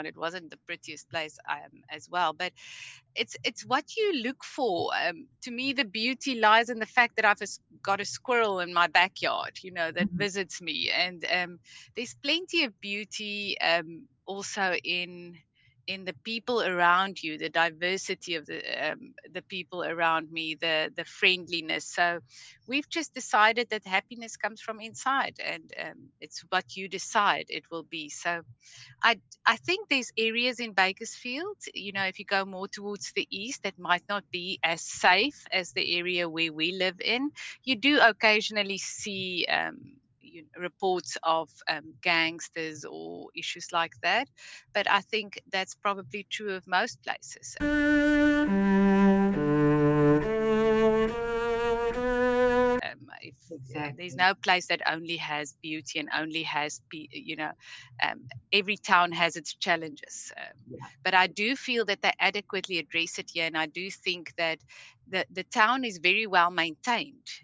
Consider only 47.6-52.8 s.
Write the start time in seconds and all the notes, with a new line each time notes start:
47.60 D4
48.47 G3
49.34 D3
50.22 A3
51.08 A#3
51.94 B3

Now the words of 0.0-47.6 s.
It wasn't the prettiest place um, as well, but it's it's what you look for. Um, to me, the beauty lies in the fact that I've got a squirrel in my backyard, you know, that mm-hmm. visits me, and um, there's plenty of beauty um, also in in the people around you, the diversity of the um, the people around me, the the friendliness. So we've just decided that happiness comes from inside, and um, it's what you decide it will be. So I I think there's areas in Bakersfield, you know, if you go more towards the east, that might not be as safe as the area where we live in. You do occasionally see. Um, you know, reports of um, gangsters or issues like that. But I think that's probably true of most places.